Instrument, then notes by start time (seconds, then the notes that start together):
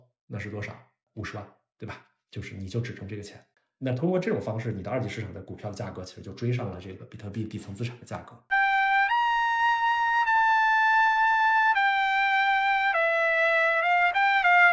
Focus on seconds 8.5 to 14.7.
trumpet
8.50 G5
9.09 A#5
10.26 A5
11.75 G5
12.93 E5
13.82 F5
14.14 G5
14.44 F5